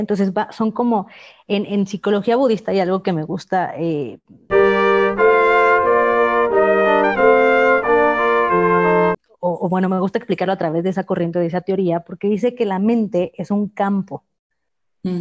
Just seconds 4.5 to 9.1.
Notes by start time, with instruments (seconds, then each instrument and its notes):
4.50 tuba G3, trombone G4, horn A#4, trumpet D5
5.16 tuba A3, trombone F4, horn C5, trumpet F5
5.82 tuba A#3, trumpet D5
6.16 horn A#4
6.49 tuba G3, trombone D#4, trumpet D#5
6.85 trombone D4
7.03 trumpet G5
7.14 tuba A3, trombone C4, horn C5, trumpet F5
7.82 tuba A#3, trombone D4, horn A#4, trumpet D5
8.17 trombone F4
8.49 tuba F3, horn A4, trumpet C5
8.82 trombone D#4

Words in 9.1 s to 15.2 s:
o, bueno, me gusta explicarlo a través de esa corriente, de esa teoría, porque dice que la mente es un campo, mm.